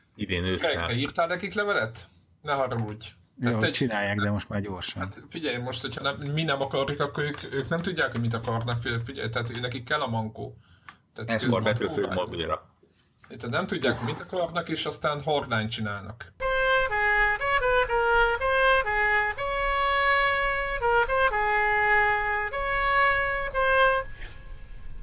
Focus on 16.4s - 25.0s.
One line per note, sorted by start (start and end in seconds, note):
16.40 16.89 C5
16.89 17.39 G#4
17.39 17.60 C#5
17.60 17.85 B4
17.88 18.37 A#4
18.40 18.84 C5
18.84 19.33 G#4
19.37 20.81 C#5
20.81 21.05 A#4
21.07 21.31 C5
21.31 22.51 G#4
22.51 23.50 C#5
23.53 24.03 C5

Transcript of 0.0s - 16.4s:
idén Te ősszel. írtál nekik levelet? Ne haragudj. Jó, Hát egy- csinálják, de most már gyorsan. Hát figyelj, most, hogyha nem, mi nem akarjuk, akkor ők, ők nem tudják, hogy mit akarnak. Figyelj, tehát nekik kell a mankó. Tehát E-sport közben Battlefield mobilra. Érted, nem tudják, hogy mit akarnak, és aztán hardline csinálnak.